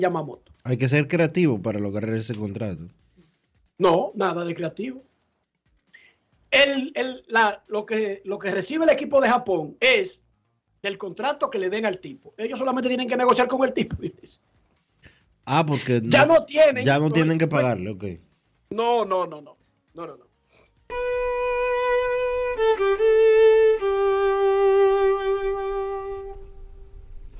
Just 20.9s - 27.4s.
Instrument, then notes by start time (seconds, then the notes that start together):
violin
20.90 B4
22.56 A4
22.77 G4
22.98 A4
23.79 G4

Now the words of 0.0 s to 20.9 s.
Yamamoto. Hay que ser creativo para lograr ese contrato. No, nada de creativo. El, la, lo, que, lo que recibe el equipo de Japón es del contrato que le den al tipo. Ellos solamente tienen que negociar con el tipo. Ah, porque ya no, tienen. Ya no tienen que pagarle, ok. No, no, no, no. No, no, no.